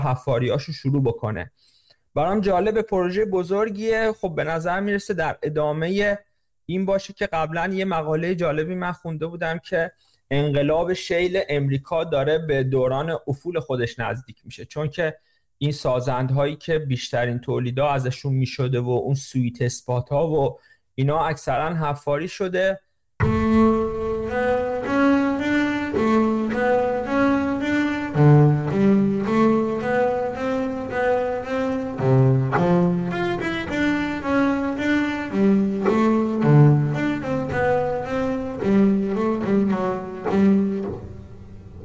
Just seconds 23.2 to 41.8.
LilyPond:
\new Staff \with { instrumentName = "double bass" } { \time 4/4 \tempo 4 = 109 a2 b4 cis'4 | d'4 a4 b4 cis'4 | d'4 d4 g4 a4 | b4 c'4 b4 c'4 |
c4 f4 f'8 e'8 d'4 | cis'4 d'4 g4 a4 | d4 d'8 c'8 b4 c'4 | g4 a8 g8 fis4 g4 | }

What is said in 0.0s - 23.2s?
حفاریاشو شروع بکنه. برام جالب پروژه بزرگیه. خب به نظر می‌رسه در ادامه این باشه که قبلا یه مقاله جالبی من خونده بودم که انقلاب شیل امریکا داره به دوران افول خودش نزدیک میشه. چون که این سازندهایی که بیشترین تولیدا ازشون می‌شده و اون سویت اسپات ها و اینا اکثرا حفاری شده